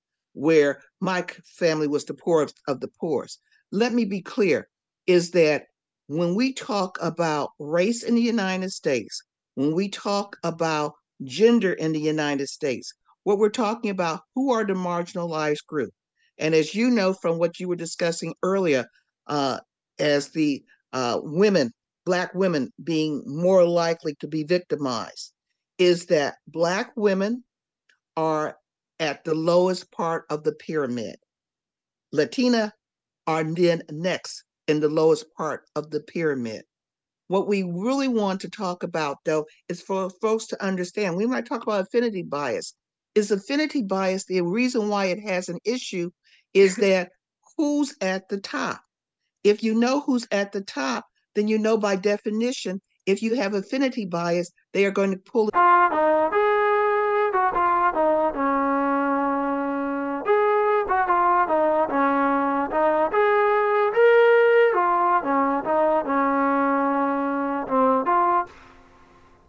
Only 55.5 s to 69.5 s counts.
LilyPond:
\new Staff \with { instrumentName = "trombone" } { \time 4/4 \tempo 4 = 148 f'4 dis'4 gis'2~ | gis'8 fis'8 f'4 dis'4 cis'4~ | cis'2.~ cis'8. gis'16~ | gis'4~ gis'16 fis'8 f'4 dis'4 cis'16~ |
cis'4.~ cis'16 dis'4 gis'4~ gis'16~ | gis'8. ais'2 f'4~ f'16 | cis'4 dis'4 cis'2~ | cis'2 c'4 f'4 | }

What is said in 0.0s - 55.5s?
where my family was the poorest of the poorest. Let me be clear is that when we talk about race in the United States, when we talk about gender in the United States, what we're talking about, who are the marginalized group? And as you know from what you were discussing earlier, uh, as the uh, women, Black women being more likely to be victimized, is that Black women are at the lowest part of the pyramid. Latina are then next in the lowest part of the pyramid. What we really want to talk about, though, is for folks to understand. We might talk about affinity bias. Is affinity bias the reason why it has an issue? Is that who's at the top? If you know who's at the top, then you know by definition, if you have affinity bias, they are going to pull